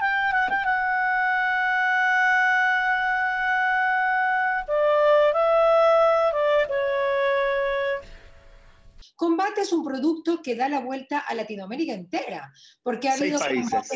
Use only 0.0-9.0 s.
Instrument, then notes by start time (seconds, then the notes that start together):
clarinet
0.00 G5
0.32 F#5
0.49 G5
0.64 F#5
4.67 D5
5.33 E5
6.32 D5
6.68 C#5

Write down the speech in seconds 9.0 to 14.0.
Combate es un producto que da la vuelta a Latinoamérica entera, porque ha habido Combate